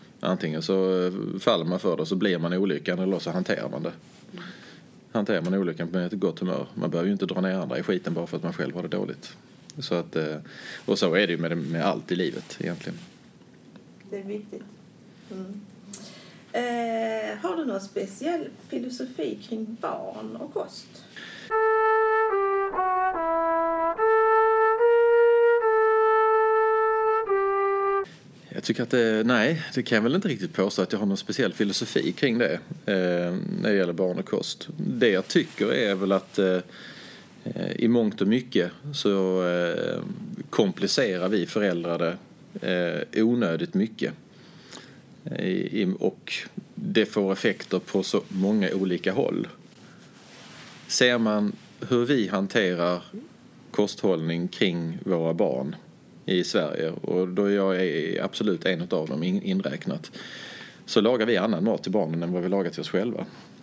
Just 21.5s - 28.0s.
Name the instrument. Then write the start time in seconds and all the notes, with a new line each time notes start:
trombone
21.50 A4
22.30 G4
22.75 F#4
23.14 E4
23.97 A4
24.78 A#4
25.61 A4
27.26 G4